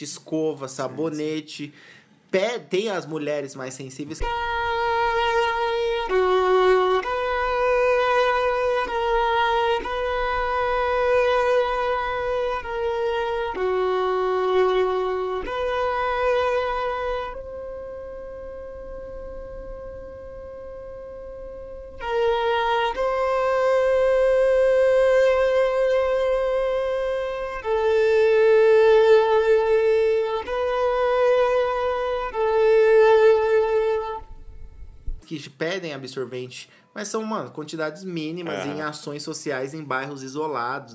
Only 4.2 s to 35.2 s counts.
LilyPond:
\new Staff \with { instrumentName = "violin" } { \time 4/4 \tempo 4 = 64 ais'2 fis'4 b'4~ | b'4 ais'4 b'2~ | b'4 ais'4 fis'2 | b'2 c''2~ |
c''2. ais'4 | c''1~ | c''4 a'2. | b'2 a'2 | }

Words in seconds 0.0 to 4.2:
escova, sabonete. Pe- tem as mulheres mais sensíveis